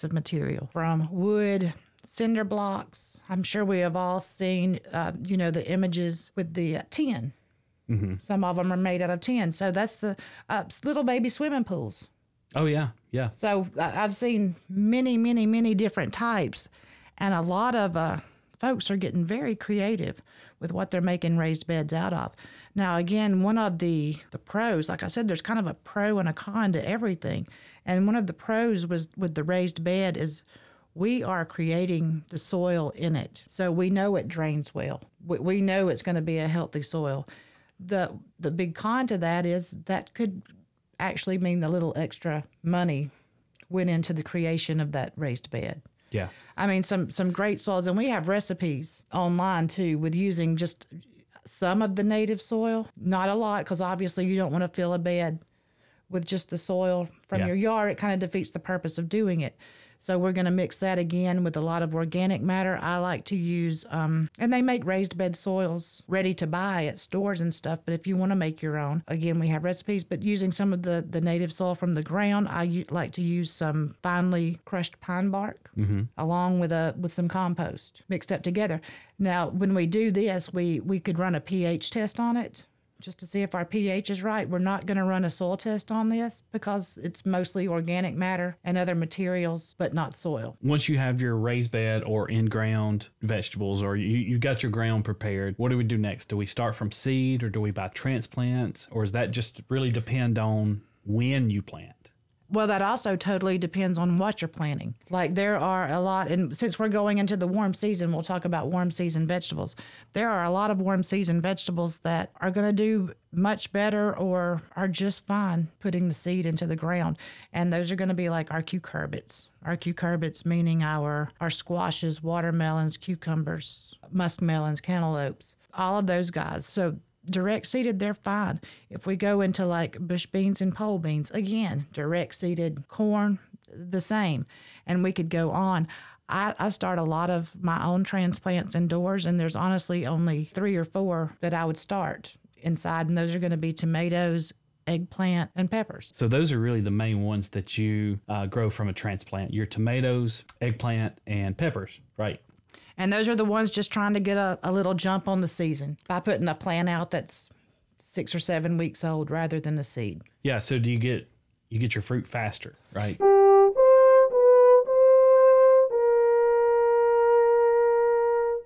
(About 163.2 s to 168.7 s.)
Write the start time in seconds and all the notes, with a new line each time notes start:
163.20 G4
163.75 C5
164.31 B4
164.85 C5
165.90 A#4